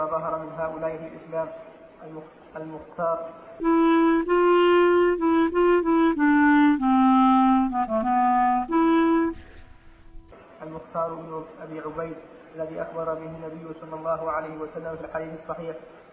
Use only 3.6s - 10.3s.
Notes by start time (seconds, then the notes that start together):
3.60 E4
4.25 F4
5.17 E4
5.51 F4
5.82 E4
6.15 D4
6.78 C4
7.69 B3
7.87 A3
8.02 B3
8.68 E4